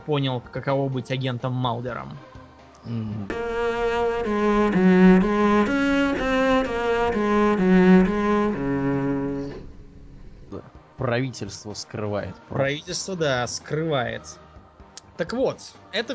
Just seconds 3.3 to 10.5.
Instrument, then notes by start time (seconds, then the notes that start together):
cello
3.30 A#3
4.24 G#3
4.74 F#3
5.21 G#3
5.67 C#4
6.19 C4
6.65 A#3
7.13 G#3
7.58 F#3
8.06 G#3
8.54 C#3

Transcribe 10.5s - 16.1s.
да. Правительство скрывает. Правительство, да, скрывает. Так вот, это